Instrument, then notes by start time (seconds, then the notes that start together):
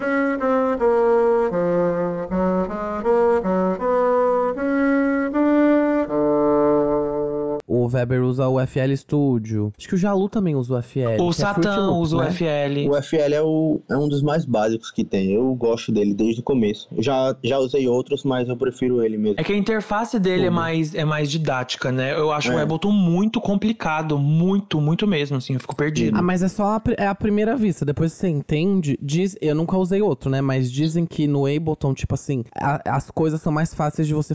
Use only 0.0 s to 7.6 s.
bassoon
0.00 C#4
0.39 C4
0.78 A#3
1.50 F3
2.30 F#3
2.68 G#3
3.03 A#3
3.42 F#3
3.78 B3
4.55 C#4
5.32 D4
6.07 D3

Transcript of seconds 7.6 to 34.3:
O Weber usa o FL Studio. Acho que o Jalu também usa o FL. O é Satã Loops, usa o né? FL. O FL é, o, é um dos mais básicos que tem. Eu gosto dele desde o começo. Eu já, já usei outros, mas eu prefiro ele mesmo. É que a interface dele é mais, é mais didática, né? Eu acho o É. Ableton muito complicado. Muito, muito mesmo, assim. Eu fico perdido. Ah, mas é só a, é a primeira vista. Depois você entende. Diz, eu nunca usei outro, né? Mas dizem que no Ableton, tipo assim, a- as coisas são mais fáceis de você